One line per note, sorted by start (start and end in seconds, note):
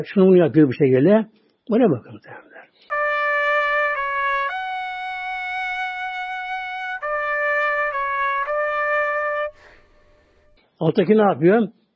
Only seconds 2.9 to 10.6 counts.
2.90 3.95 D5
3.95 4.48 C#5
4.48 7.01 F#5
7.01 7.92 D5
7.92 8.45 C#5
8.46 9.52 D5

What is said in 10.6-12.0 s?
Alttaki ne yapıyor?